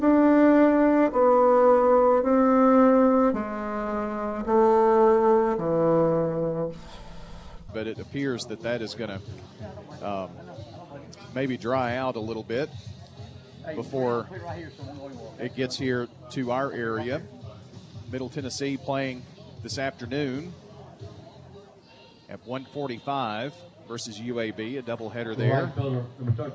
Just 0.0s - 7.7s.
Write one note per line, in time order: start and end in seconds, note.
0.00 1.11 D4
1.12 2.22 B3
2.22 3.33 C4
3.33 4.44 G#3
4.45 5.57 A3
5.57 6.68 E3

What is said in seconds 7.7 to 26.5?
but it appears that that is going to um, maybe dry out a little bit before it gets here to our area. Middle Tennessee playing this afternoon at 145 versus UAB, a doubleheader there.